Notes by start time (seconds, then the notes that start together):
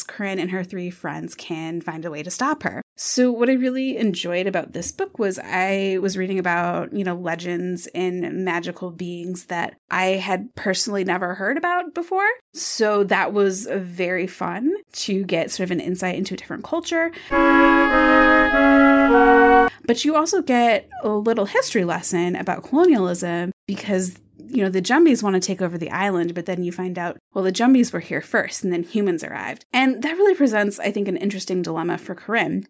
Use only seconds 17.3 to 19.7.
17.30 C#4 E4 G#4 C#5
17.88 C4 D#4 D#5
18.50 C#4 E5
19.07 A#3 F#4 F#5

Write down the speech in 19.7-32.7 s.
But you also get a little history lesson about colonialism because you know, the Jumbies want to take over the island, but then you find out, well, the Jumbies were here first and then humans arrived. And that really presents, I think, an interesting dilemma for Corinne.